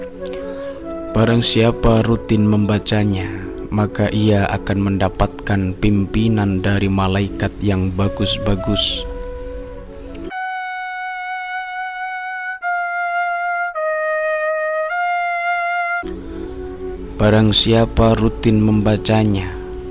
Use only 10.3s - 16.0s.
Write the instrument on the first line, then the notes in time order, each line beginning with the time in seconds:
trumpet
10.30 F#5
12.61 F5
13.74 D#5
14.89 F5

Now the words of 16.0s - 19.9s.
Barang siapa rutin membacanya,